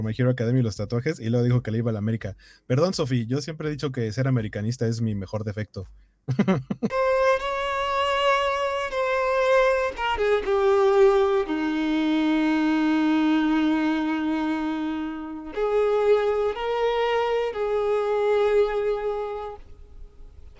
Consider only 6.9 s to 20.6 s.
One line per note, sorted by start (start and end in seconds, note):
6.90 7.39 C5
7.39 8.90 C#5
8.90 9.92 C5
9.96 10.17 A#4
10.17 10.42 G#4
10.45 11.46 G4
11.46 15.53 D#4
15.54 16.55 G#4
16.55 17.52 A#4
17.52 19.56 G#4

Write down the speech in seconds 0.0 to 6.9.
My Hero Academy y los tatuajes y luego dijo que le iba a la América. Perdón, Sofi, yo siempre he dicho que ser americanista es mi mejor defecto.